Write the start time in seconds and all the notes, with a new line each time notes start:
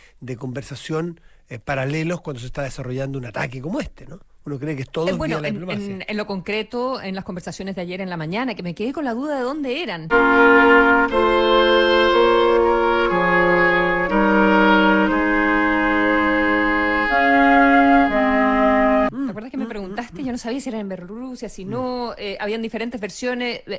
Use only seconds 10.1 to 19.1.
10.10 A#3 C#4 F4 A#4
11.10 A3 F4 C5
12.10 A#3 C#5
12.64 A#4
13.09 F3 G#4
14.08 G3 D#4 A#4
15.07 G#3 G#4 C5
17.07 C#4 F5
18.08 G#3 C4 D#5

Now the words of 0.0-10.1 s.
de conversación eh, paralelos cuando se está desarrollando un ataque como este, ¿no? Uno cree que es todo eh, bueno, en, lo concreto, en las conversaciones de ayer en la mañana, que me quedé con la duda de dónde eran.